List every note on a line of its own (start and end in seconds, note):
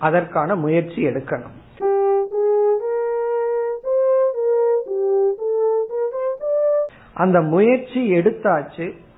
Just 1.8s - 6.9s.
1.80 2.29 G4
2.31 2.80 G#4
2.80 3.81 A#4
3.83 4.34 C5
4.34 4.84 A#4
4.86 5.37 G4
5.37 5.88 A4
5.89 6.12 A#4
6.12 6.37 C5
6.40 6.89 D5